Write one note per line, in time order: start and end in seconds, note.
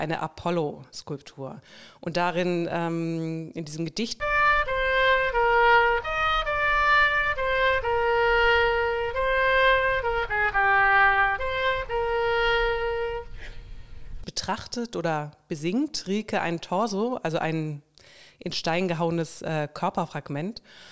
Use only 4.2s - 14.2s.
4.20 4.65 D5
4.66 5.33 C5
5.33 6.00 A#4
6.03 6.45 D#5
6.45 7.35 D5
7.36 7.82 C5
7.82 9.14 A#4
9.14 10.03 C5
10.03 10.25 A#4
10.29 10.52 G#4
10.53 11.39 G4
11.39 11.84 C5
11.89 13.24 A#4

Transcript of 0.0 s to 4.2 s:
eine Apollo-Skulptur. Und darin, ähm, in diesem Gedicht